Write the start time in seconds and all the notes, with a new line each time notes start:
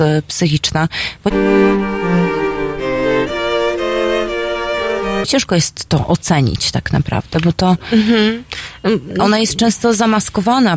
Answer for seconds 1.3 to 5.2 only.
1.30 G3 A#3 D4 G4
1.77 D4 G4 A#4
2.02 F3
2.29 D#3
2.54 D3
2.79 C3 D#4 C5
3.02 A4
3.26 A#3 F4 A#4 D5
3.76 A3 C5 D#5
4.27 A#3 A#4 D5
4.78 A3 G4
5.01 G3 D#5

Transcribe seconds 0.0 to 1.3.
e, psychiczna, bo